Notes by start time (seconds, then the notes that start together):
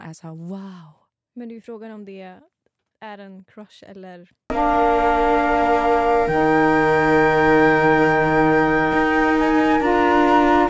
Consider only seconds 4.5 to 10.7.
4.50 A#3 D4 A#4 F5
6.27 D#3 D#4 G5
8.92 D#4
9.38 G#5
9.80 D4 F4 A#5